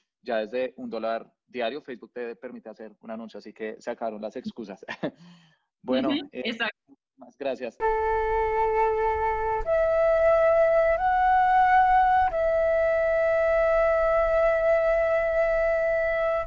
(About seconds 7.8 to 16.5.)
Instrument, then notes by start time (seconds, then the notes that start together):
flute
7.80 A4
9.65 E5
10.97 F#5
12.30 E5